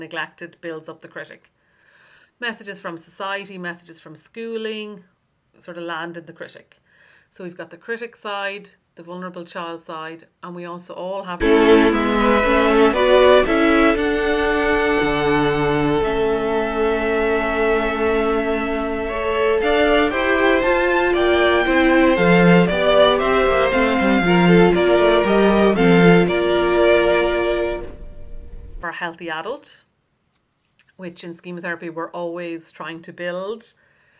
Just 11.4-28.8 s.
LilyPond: <<
  \new Staff \with { instrumentName = "violin" } { \time 4/4 \tempo 4 = 117 a'4 e''2 d''4 | e''4 fis''2.~ | fis''4 e''2.~ | e''1 |
f''4 g''4 a''4 g''4~ | g''4 f''4 d''4 e''4 | f''2 d''4 dis''4 | f''4 d''2. | }
  \new Staff \with { instrumentName = "violin" } { \time 4/4 e'4. b'4 a'8 b'4 | a'1~ | a'1~ | a'2. cis''4 |
d''4 c''2 d''4 | c''2 d''4 c''4~ | c''4 ais'8 a'8 ais'2 | a'4 ais'2. | }
  \new Staff \with { instrumentName = "viola" } { \time 4/4 cis'4 b4 cis'4 fis'4 | e'4 d'2.~ | d'4 cis'2.~ | cis'2. a'4~ |
a'4 g'4 f'2 | e'4 a'4 g'2 | c'4 f'2 g'4 | c'8 f'2.~ f'8 | }
  \new Staff \with { instrumentName = "cello" } { \time 4/4 a4 gis4 a4 b4 | cis'4 d'2 d4~ | d4 a2.~ | a1 |
d'4 e'4 f'4 ais4 | c'4 f4 b4 c'8 ais8 | a8 g8 f4 ais8 a8 g4 | f4 ais2. | }
>>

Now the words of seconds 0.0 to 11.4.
neglected builds up the critic. Messages from society, messages from schooling sort of land in the critic. So we've got the critic side, the vulnerable child side, and we also all have